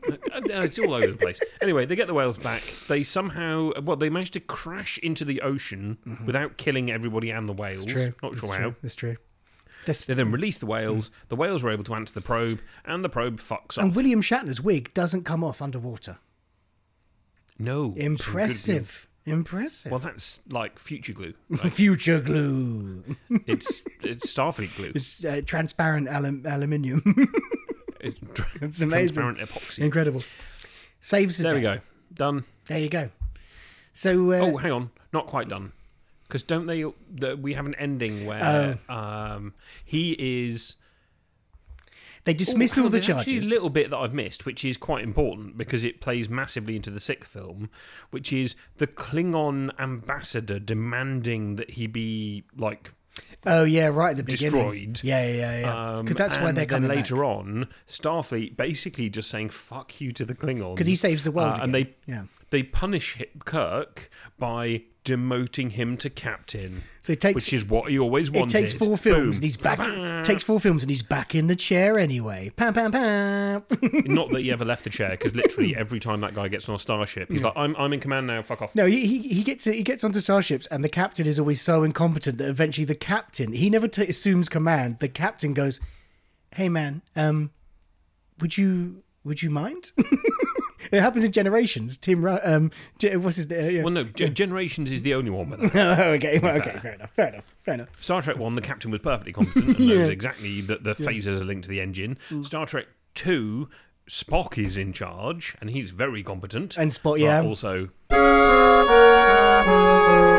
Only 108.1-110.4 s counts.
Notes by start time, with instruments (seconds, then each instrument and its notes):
108.10 bassoon C#4, clarinet G#4, oboe C#5, flute F5
108.46 bassoon C4
108.86 bassoon A#3, clarinet A#4, flute F#5
109.27 bassoon G#3
109.64 bassoon F#3, clarinet G#4, flute G#5
110.04 bassoon F3